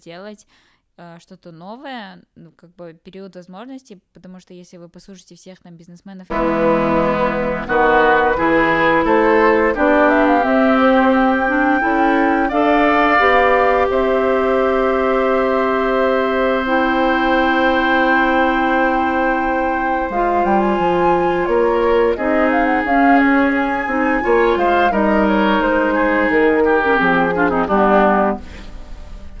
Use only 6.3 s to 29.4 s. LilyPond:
<<
  \new Staff \with { instrumentName = "flute" } { \time 4/4 \tempo 4 = 87 e'2 b'2 | c''4 d''8 e''16 f''16 e''8 c''8 g''4~ | g''4 f''2 e''4~ | e''2. g''4~ |
g''1 | f''8 g''16 gis''4~ gis''16 cis''4 dis''8 f''16 fis''16 | f''8 cis''8 gis''4. f''8 dis''8 cis''8 | c''4 ais'4 gis'4 g'4 | }
  \new Staff \with { instrumentName = "oboe" } { \time 4/4 b2 fis'4 gis'4 | a'4 g'2. | a'4 d''2 c''4~ | c''1~ |
c''1~ | c''2 ais'4 gis'4~ | gis'2 cis''8 c''8 ais'4~ | ais'8 gis'4 g'4 f'16 dis'16 d'4 | }
  \new Staff \with { instrumentName = "clarinet" } { \time 4/4 gis2 b4 e'4~ | e'4 d'4 c'4. d'8 | e'4 a'4 g'2~ | g'2. e'4~ |
e'1 | f'2. dis'4 | cis'4. dis'8 f'4 dis'4~ | dis'4.~ dis'16 cis'16 c'8 d'16 c'16 b4 | }
  \new Staff \with { instrumentName = "bassoon" } { \time 4/4 e2 dis4 e4 | a4 b4 c'2 | cis'4 d'4 b4 c'4~ | c'1~ |
c'1 | gis8 g8 f4 ais4 c'4 | cis'4. c'8 ais8 gis8 g4 | gis4 dis4 f4 g4 | }
>>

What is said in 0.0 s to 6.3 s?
делать что-то новое, ну, как бы период возможностей, потому что если вы послушаете всех там бизнесменов